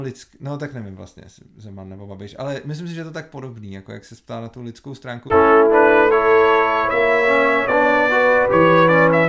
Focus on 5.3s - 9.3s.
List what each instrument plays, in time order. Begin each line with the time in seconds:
5.30 tuba A3, trombone C#4, horn E4, trumpet A4
5.70 trombone D4, trumpet B4
6.09 trombone E4, horn A4, trumpet C#5
6.86 horn C#5, trumpet E5
6.92 tuba A#3
7.26 trombone C#4
7.67 tuba B3, trombone D4, trumpet D5
8.10 trombone F#4, horn B4
8.49 tuba E3, trombone G4, trumpet C#5
8.88 trombone C#4, trumpet D5
9.12 trumpet E5